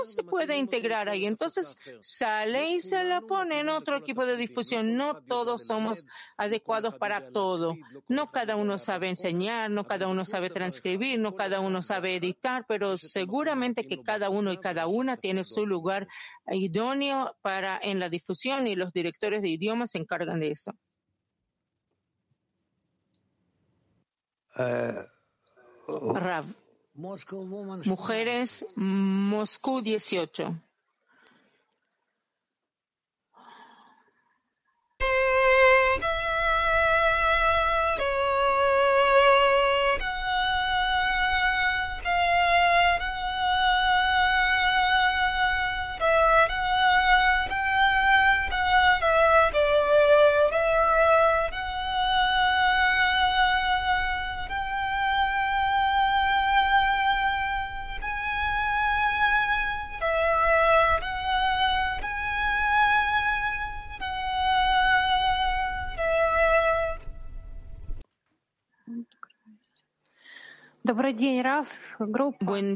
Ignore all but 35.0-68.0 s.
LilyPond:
\new Staff \with { instrumentName = "violin" } { \time 4/4 \tempo 4 = 60 c''4 e''2 cis''4~ | cis''4 fis''2 f''4 | fis''2. e''8 fis''8~ | fis''8 g''4 fis''8 e''8 d''4 e''8~ |
e''8 fis''2. g''8~ | g''2. gis''4~ | gis''4 e''4 fis''4 gis''4~ | gis''4 fis''2 e''4 | }